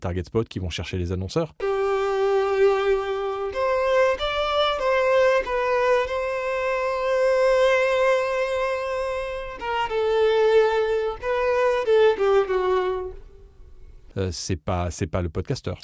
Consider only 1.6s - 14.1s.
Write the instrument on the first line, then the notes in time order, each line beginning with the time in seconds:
violin
1.60 G4
3.53 C5
4.19 D5
4.79 C5
5.45 B4
6.07 C5
9.60 A#4
9.89 A4
11.22 B4
11.84 A4
12.18 G4
12.47 F#4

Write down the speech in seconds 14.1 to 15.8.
Euh, c'est pas, pas le podcasteur.